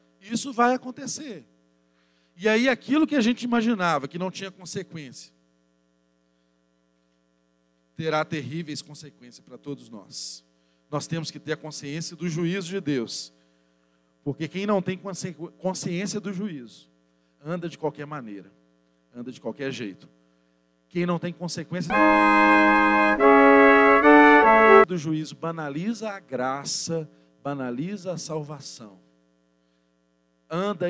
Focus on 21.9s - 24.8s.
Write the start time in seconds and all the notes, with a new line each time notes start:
21.90 G#3 D#4 C5 G#5
23.16 C#4 G#4 C#5 E5
24.00 D4 A4 D5 F#5
24.42 A3 C#5 E5
24.64 G4